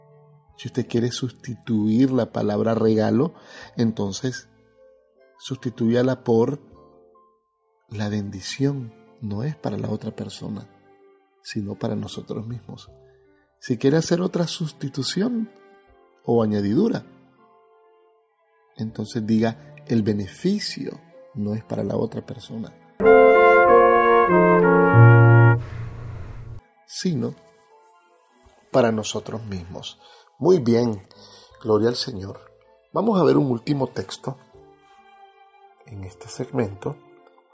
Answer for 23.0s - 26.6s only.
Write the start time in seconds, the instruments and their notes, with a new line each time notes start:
23.00 tuba A3, trombone C4, horn C5, trumpet F5
23.34 trombone F4
23.67 tuba A#3, trumpet C#5
23.97 horn A#4
24.27 tuba F3, trombone D#4, horn A4, trumpet C5
24.61 trombone C#4, trumpet A#4
24.92 tuba A#2, horn F4